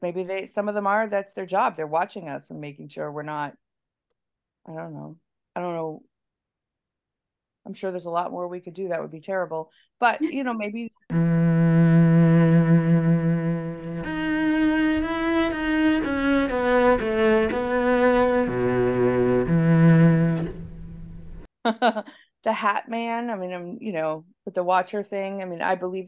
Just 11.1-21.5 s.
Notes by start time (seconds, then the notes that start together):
11.10 E3
14.04 D#4
15.02 E4
15.51 D#4
16.04 C#4
16.49 B3
17.00 A3
17.51 B3
18.47 B2
19.47 E3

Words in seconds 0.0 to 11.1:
Maybe they some of them are that's their job. They're watching us and making sure we're not I don't know. I don't know. I'm sure there's a lot more we could do that would be terrible. But, you know, maybe